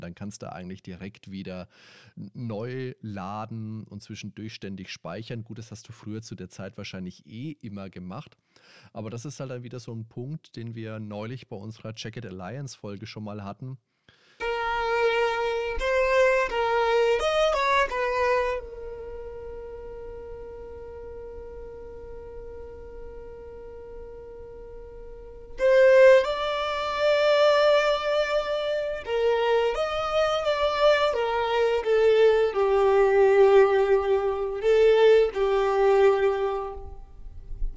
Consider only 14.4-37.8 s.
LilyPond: \new Staff \with { instrumentName = "violin" } { \time 4/4 \tempo 4 = 86 ais'2 c''4 ais'4 | dis''8 cis''8 b'4 ais'2~ | ais'1~ | ais'1 |
c''4 d''2.~ | d''4 ais'4 dis''4 d''4 | ais'4 a'4 g'2~ | g'4 a'4 g'2 | }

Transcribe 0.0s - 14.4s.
Dann kannst du eigentlich direkt wieder neu laden und zwischendurch ständig speichern. Gut, das hast du früher zu der Zeit wahrscheinlich eh immer gemacht. Aber das ist halt dann wieder so ein Punkt, den wir neulich bei unserer Jacket Alliance Folge schon mal hatten.